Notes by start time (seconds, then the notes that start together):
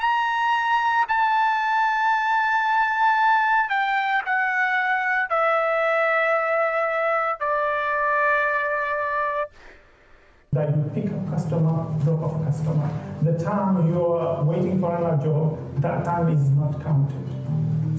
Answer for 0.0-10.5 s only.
0.00 A#5
1.08 A5
3.69 G5
4.25 F#5
5.29 E5
7.39 D5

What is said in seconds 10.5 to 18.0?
that you pick up customer, drop off customer. The time you're waiting for another job, that time is not counted.